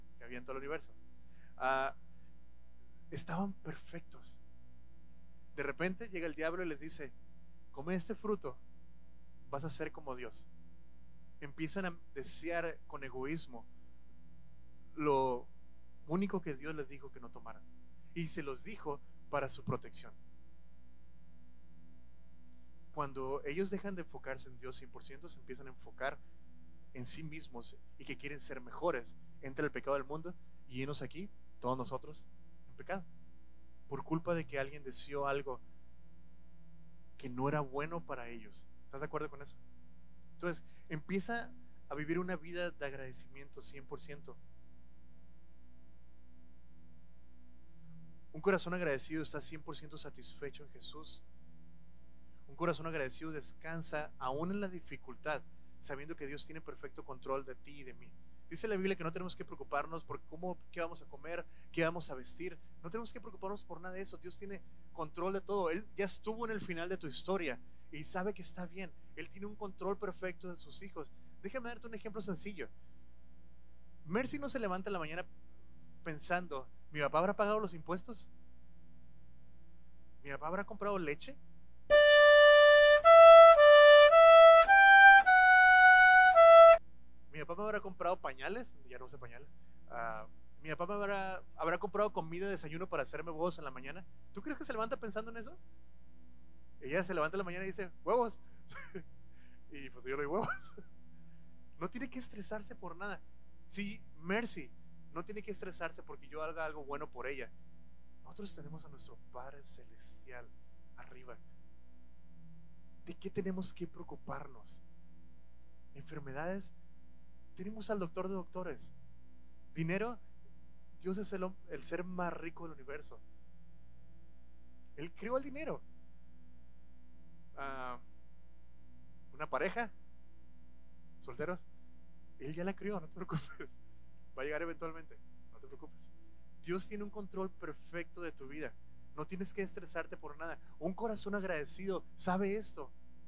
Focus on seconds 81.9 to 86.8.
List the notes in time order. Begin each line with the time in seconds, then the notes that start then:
81.90 D5
83.03 E5
83.56 D5
84.10 E5
84.66 G5
85.25 F#5
86.34 E5